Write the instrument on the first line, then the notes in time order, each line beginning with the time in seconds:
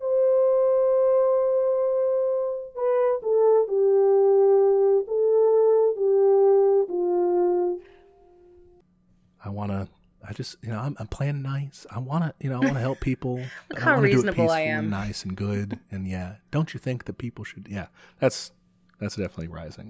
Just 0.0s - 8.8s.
horn
0.00 C5
2.75 B4
3.22 A4
3.68 G4
5.07 A4
5.96 G4
6.88 F4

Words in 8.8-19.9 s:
I want to. I just, you know, I'm, I'm playing nice. I want to, you know, I want to help people. I how wanna do it reasonable I peaceful and am. nice and good. And yeah, don't you think that people should? Yeah, that's that's definitely rising.